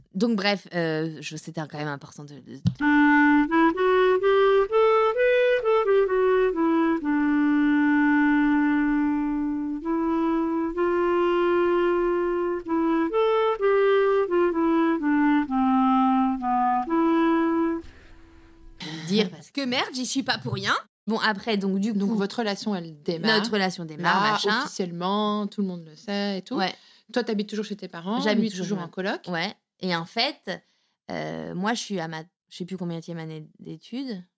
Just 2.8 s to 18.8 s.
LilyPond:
\new Staff \with { instrumentName = "clarinet" } { \time 4/4 \tempo 4 = 128 d'4. e'8 fis'4 g'4 | a'4 b'4 a'8 g'8 fis'4 | e'4 d'2.~ | d'2. e'4~ |
e'4 f'2.~ | f'4 e'4 a'4 g'4~ | g'8 f'8 e'4 d'4 c'4~ | c'4 b4 e'2 | }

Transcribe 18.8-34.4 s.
le dire parce que merde, j'y suis pas pour rien. Bon, après, donc, du coup, Donc votre relation, elle démarre. notre relation démarre, Là, machin. officiellement, tout le monde le sait et tout. Ouais, Toi, t'habites toujours chez tes parents. J'habite toujours en coloc. ouais. Et en fait, euh, moi, je suis à ma, je sais plus combien année d'études.